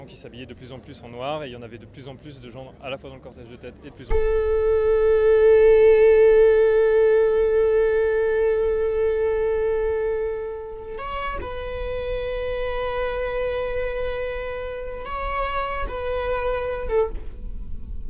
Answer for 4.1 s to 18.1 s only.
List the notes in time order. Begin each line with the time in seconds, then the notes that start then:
4.10 A4
10.98 C#5
11.40 B4
15.05 C#5
15.88 B4
16.88 A4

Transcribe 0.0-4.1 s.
qui s'habillaient de plus en plus en noir, et il y en avait de plus en plus de gens à la fois dans le cortège de tête et de plus